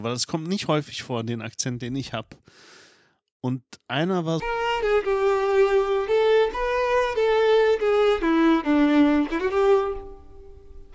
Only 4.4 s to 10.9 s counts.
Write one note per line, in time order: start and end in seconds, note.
4.40 4.82 A#4
4.82 5.03 G#4
5.04 6.08 G4
6.08 6.50 A4
6.53 7.15 B4
7.15 7.79 A4
7.79 8.21 G#4
8.21 8.64 E4
8.64 9.27 D4
9.30 9.40 E4
9.40 9.50 F#4
9.50 9.93 G4